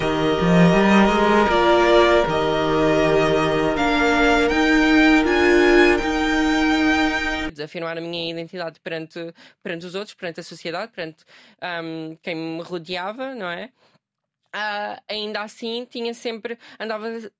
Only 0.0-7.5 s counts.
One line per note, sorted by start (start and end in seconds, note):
0.00 0.38 D#3
0.00 1.48 G4
0.00 7.50 A#4
0.00 1.50 D#5
0.40 0.73 F3
0.73 1.09 G3
1.09 1.46 G#3
1.48 2.23 A#3
1.48 2.23 F4
1.48 2.25 D5
2.26 3.76 D#3
2.26 3.75 G4
2.26 3.76 D#5
3.75 4.50 A#3
3.75 4.50 D4
3.75 4.48 F5
4.48 5.24 D#4
4.48 5.25 D#4
4.48 5.23 G5
5.24 6.00 D4
5.24 5.99 F4
5.24 5.97 G#5
5.97 7.49 D#4
5.97 7.50 D#4
5.97 7.47 G5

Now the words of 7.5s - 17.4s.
De afirmar a minha identidade perante, perante os outros, perante a sociedade, perante um, quem me rodeava, não é? Uh, ainda assim tinha sempre, andava